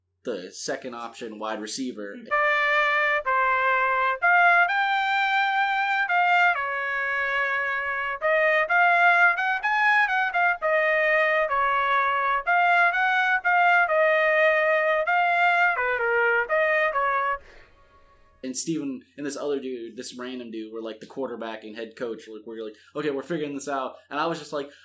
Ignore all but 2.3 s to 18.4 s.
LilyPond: \new Staff \with { instrumentName = "trumpet" } { \time 4/4 \tempo 4 = 127 d''2 c''2 | f''4 g''2. | f''4 cis''2.~ | cis''8 dis''4 f''4. fis''8 gis''8~ |
gis''8 fis''8 f''8 dis''2 cis''8~ | cis''4. f''4 fis''4 f''8~ | f''8 dis''2~ dis''8 f''4~ | f''8 b'8 ais'4 dis''4 cis''4 | }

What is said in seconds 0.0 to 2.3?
the second option wide receiver, Mhm.